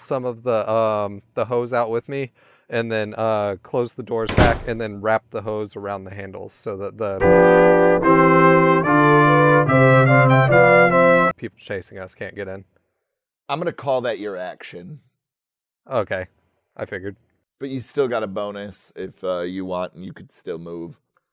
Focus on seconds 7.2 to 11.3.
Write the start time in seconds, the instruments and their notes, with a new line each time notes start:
7.20 tuba F3, trombone B3, horn D4, trumpet G4
8.01 tuba E3, trombone C4, horn G4, trumpet C5
8.83 tuba D3, trombone F4, horn A4, trumpet D5
9.27 horn B4
9.66 tuba C3, trombone G4, horn C5, trumpet E5
10.06 trombone C4, horn D5, trumpet F5
10.29 horn E5, trumpet G5
10.48 tuba F3, trombone B3, horn D5, trumpet F5
10.90 trombone C4, horn C5, trumpet E5